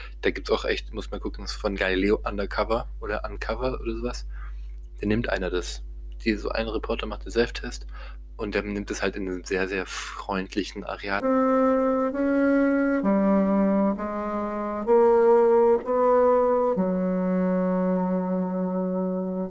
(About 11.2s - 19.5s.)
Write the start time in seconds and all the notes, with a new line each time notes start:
11.20 C4
12.12 C#4
13.02 G3
13.97 G#3
14.85 A#3
15.84 B3
16.76 F#3